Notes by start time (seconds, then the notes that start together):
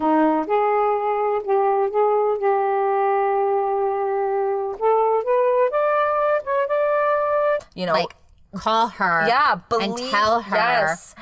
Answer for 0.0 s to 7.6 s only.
0.00 D#4
0.46 G#4
1.43 G4
1.90 G#4
2.37 G4
4.79 A4
5.23 B4
5.70 D5
6.43 C#5
6.67 D5